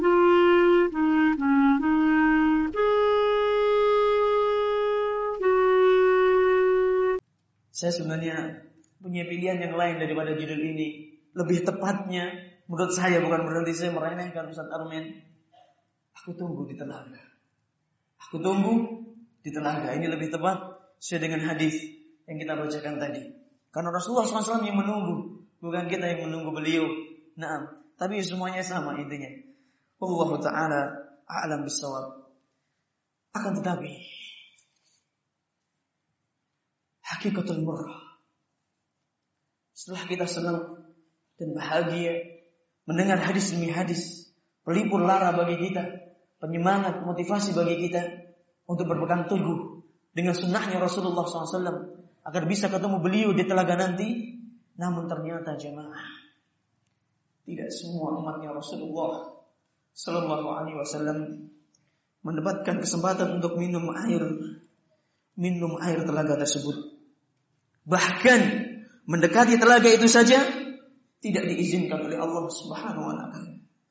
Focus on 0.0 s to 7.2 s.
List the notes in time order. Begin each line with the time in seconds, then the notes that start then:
0.00 F4
0.90 D#4
1.36 C#4
1.79 D#4
2.73 G#4
5.39 F#4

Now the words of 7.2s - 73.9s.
Saya sebenarnya punya pilihan yang lain daripada judul ini. Lebih tepatnya, menurut saya bukan berarti saya meremehkan Ustaz Armen. Aku tunggu di telaga. Aku tunggu di telaga. Ini lebih tepat sesuai dengan hadis yang kita bacakan tadi. Karena Rasulullah SAW yang menunggu, bukan kita yang menunggu beliau. Nah, tapi semuanya sama intinya. Allah Taala a'lam bisawab. Akan tetapi hakikatul murah. Setelah kita senang dan bahagia mendengar hadis demi hadis, pelipur lara bagi kita, penyemangat, motivasi bagi kita untuk berpegang teguh dengan sunnahnya Rasulullah SAW agar bisa ketemu beliau di telaga nanti. Namun ternyata jemaah tidak semua umatnya Rasulullah Sallallahu Alaihi Wasallam mendapatkan kesempatan untuk minum air minum air telaga tersebut. Bahkan mendekati telaga itu saja tidak diizinkan oleh Allah Subhanahu wa taala.